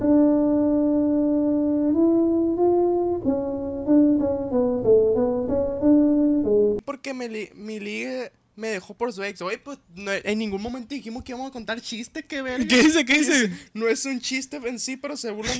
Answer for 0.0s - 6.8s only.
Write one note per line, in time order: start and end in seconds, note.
0.00 1.93 D4
1.93 2.56 E4
2.56 3.21 F4
3.24 3.86 C#4
3.86 4.18 D4
4.19 4.51 C#4
4.51 4.83 B3
4.84 5.15 A3
5.15 5.47 B3
5.48 5.80 C#4
5.80 6.43 D4
6.43 6.76 G#3